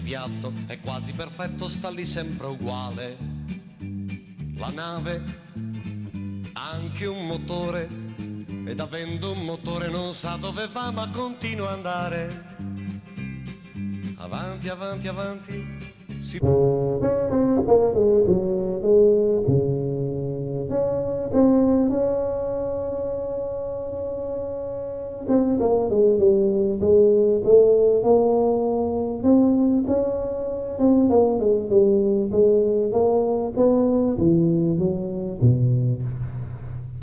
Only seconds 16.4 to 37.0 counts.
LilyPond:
\new Staff \with { instrumentName = "tuba" } { \time 4/4 \tempo 4 = 98 cis4 cis'8 c'8 ais8 gis8 fis4 | gis4 cis2 cis'4 | c'4 cis'2.~ | cis'2~ cis'8 c'8 ais8 gis8 |
g4 gis4 a4 ais4~ | ais4 c'4 cis'4. c'8 | ais8 gis8 g4 gis4 ais4 | b4 e4 fis4 b,4 | }